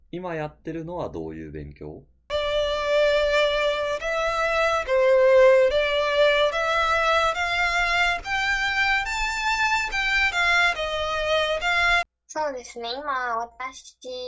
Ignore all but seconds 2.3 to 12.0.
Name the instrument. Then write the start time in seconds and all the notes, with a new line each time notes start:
violin
2.30 D5
4.00 E5
4.87 C5
5.70 D5
6.52 E5
7.34 F5
8.24 G5
9.05 A5
9.91 G5
10.32 F5
10.75 D#5
11.61 F5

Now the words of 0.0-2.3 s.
今やってるのはどういう勉強？